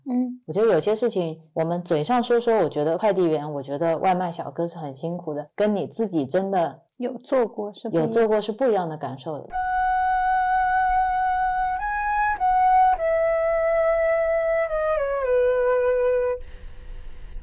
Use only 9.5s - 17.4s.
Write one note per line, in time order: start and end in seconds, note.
9.50 11.78 F#5
11.78 12.36 G#5
12.38 12.96 F#5
12.97 14.68 E5
14.68 14.97 D#5
14.97 15.24 C#5
15.24 16.39 B4